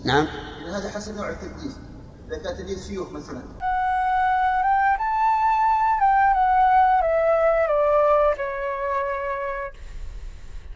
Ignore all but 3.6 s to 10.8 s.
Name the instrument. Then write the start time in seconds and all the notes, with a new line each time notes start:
flute
3.60 F#5
4.62 G5
4.98 A5
6.00 G5
6.33 F#5
7.01 E5
7.67 D5
8.37 C#5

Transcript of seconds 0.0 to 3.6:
نعم. يعني هذا حسب نوع التدليس. إذا كان تدليس شيوخ مثلا